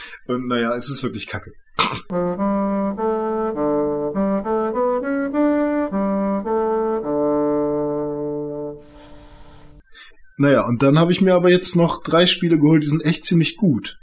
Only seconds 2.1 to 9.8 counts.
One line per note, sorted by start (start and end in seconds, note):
2.10 2.36 F3
2.36 2.94 G3
2.96 3.53 A3
3.53 4.11 D3
4.13 4.42 G3
4.43 4.72 A3
4.72 5.00 B3
5.00 5.29 C#4
5.32 5.90 D4
5.90 6.43 G3
6.43 7.01 A3
7.02 8.77 D3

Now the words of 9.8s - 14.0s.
Naja, und dann habe ich mir aber jetzt noch drei Spiele geholt, die sind echt ziemlich gut.